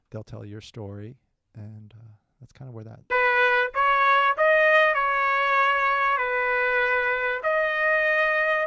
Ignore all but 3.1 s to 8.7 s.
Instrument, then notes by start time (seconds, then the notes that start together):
trumpet
3.10 B4
3.74 C#5
4.37 D#5
4.94 C#5
6.17 B4
7.43 D#5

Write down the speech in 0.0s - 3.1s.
they'll tell your story, and uh, that's kind of where that.